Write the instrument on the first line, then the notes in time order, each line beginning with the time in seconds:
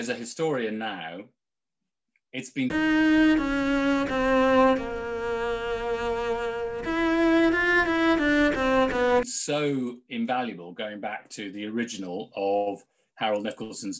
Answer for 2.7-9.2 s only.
cello
2.70 D#4
3.37 C#4
4.09 C4
4.77 A#3
6.84 E4
7.52 F4
7.86 E4
8.18 D4
8.55 C4
8.91 B3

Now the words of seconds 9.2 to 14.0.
so invaluable going back to the original of Harold Nicolson's